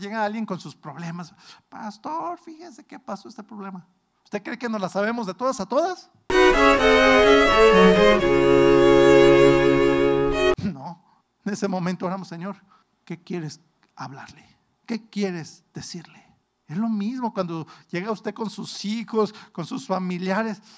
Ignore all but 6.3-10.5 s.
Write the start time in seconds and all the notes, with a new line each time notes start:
6.30 D#4 F#4 B4 F#5
6.53 C#4 G#4 C#5 E5
6.77 C4 A4 D#5 F#5
7.01 G#4
7.23 C#4 E5
7.45 C#5
7.52 A3 A4
7.72 F#3 D#5
7.94 G#3 G#4 C5
8.11 F#4
8.18 C#3 F4 G#4 C#5
10.32 F#4 D#5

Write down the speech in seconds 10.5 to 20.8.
No. En ese momento oramos, Señor, ¿qué quieres hablarle? ¿Qué quieres decirle? Es lo mismo cuando llega usted con sus hijos, con sus familiares.